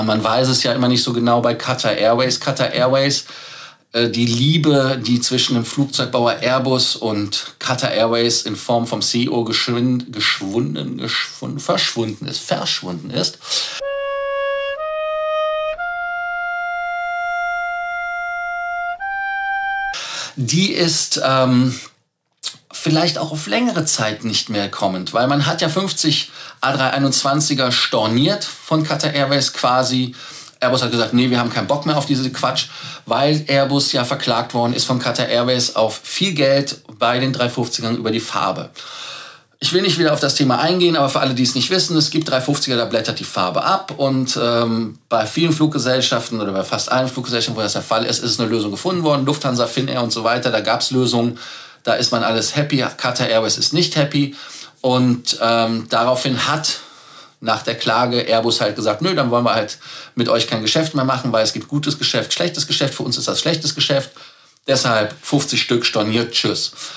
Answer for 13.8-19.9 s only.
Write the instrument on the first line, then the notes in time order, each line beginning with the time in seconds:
clarinet
13.80 C#5
14.76 D#5
15.76 F5
18.98 G5